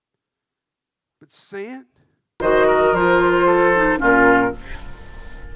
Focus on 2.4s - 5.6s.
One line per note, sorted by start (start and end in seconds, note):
2.40 2.92 D#3
2.40 2.94 F#4
2.40 2.66 C5
2.40 2.94 D#5
2.66 3.45 A#4
2.92 3.98 F3
2.92 3.75 F4
2.92 3.99 C5
3.46 3.98 A4
3.75 3.97 D#4
3.97 4.53 A#2
3.97 4.50 C#4
3.97 4.52 F4
3.97 4.55 A#4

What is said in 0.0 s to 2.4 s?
But sand,